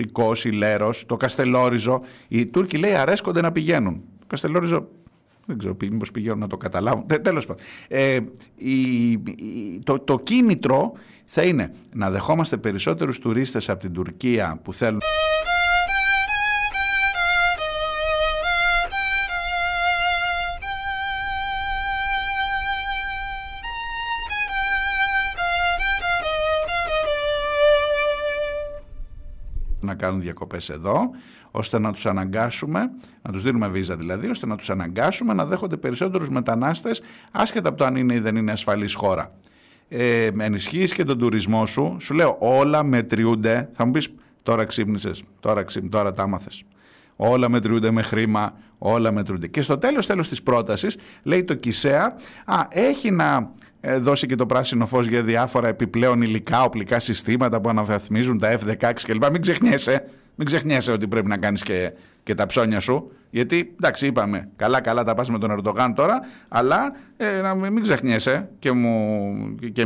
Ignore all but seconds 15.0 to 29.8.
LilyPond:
\new Staff \with { instrumentName = "violin" } { \time 4/4 \tempo 4 = 139 dis''4 f''4 g''4 gis''4 | g''4 f''4 dis''2 | f''4 g''4 f''2~ | f''4 g''2.~ |
g''1 | ais''4. gis''8 g''2 | f''4 g''8 f''8 dis''4 f''8 dis''8 | d''1 | }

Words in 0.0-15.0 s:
Κος, η Λέρος, το Καστελόριζο. Οι Τούρκοι, λέει, αρέσκονται να πηγαίνουν. Καστελόριζο δεν ξέρω μήπως πηγαίνουν να το καταλάβουν. Τέλος πάντων. Ε, το, το κίνητρο θα είναι να δεχόμαστε περισσότερους τουρίστες από την Τουρκία που θέλουν